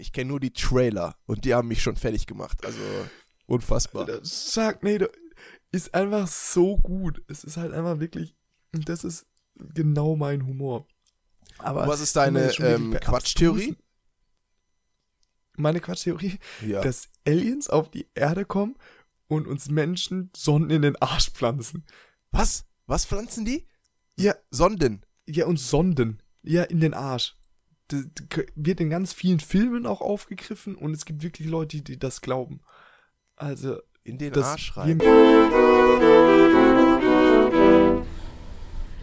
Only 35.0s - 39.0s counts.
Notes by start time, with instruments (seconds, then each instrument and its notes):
35.00 bassoon A3, saxophone C4, violin E4 A4
35.48 bassoon D#3, saxophone B3, violin F#4 B4
35.99 bassoon E3, violin E4 A4
36.26 violin G4
36.50 bassoon A2, saxophone C4, violin F#4
36.74 bassoon B2, violin E4
36.88 bassoon C3
36.99 bassoon B2, saxophone F#3, violin D#4 F#4
37.25 saxophone A3
37.50 bassoon E2, saxophone G3, violin B3 E4